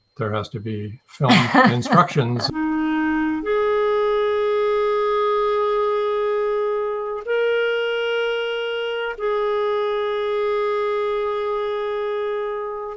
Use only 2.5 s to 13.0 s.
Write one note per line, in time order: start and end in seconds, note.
2.50 3.42 D#4
3.42 7.23 G#4
7.25 9.15 A#4
9.18 12.96 G#4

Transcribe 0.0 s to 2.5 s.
there has to be film instructions